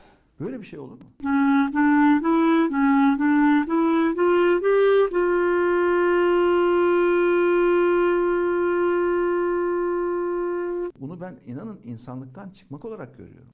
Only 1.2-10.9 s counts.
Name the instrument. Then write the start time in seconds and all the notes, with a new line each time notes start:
clarinet
1.20 C#4
1.72 D4
2.20 E4
2.69 C#4
3.16 D4
3.65 E4
4.14 F4
4.60 G4
5.10 F4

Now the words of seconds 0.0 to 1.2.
Böyle bir şey olur mu?